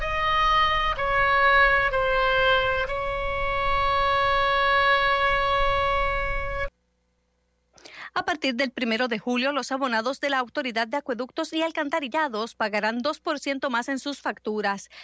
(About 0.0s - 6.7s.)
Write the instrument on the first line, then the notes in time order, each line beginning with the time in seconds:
oboe
0.00 D#5
0.97 C#5
1.91 C5
2.87 C#5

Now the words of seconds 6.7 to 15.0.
A partir del primero de julio, los abonados de la Autoridad de Acueductos y Alcantarillados pagarán 2% más en sus facturas.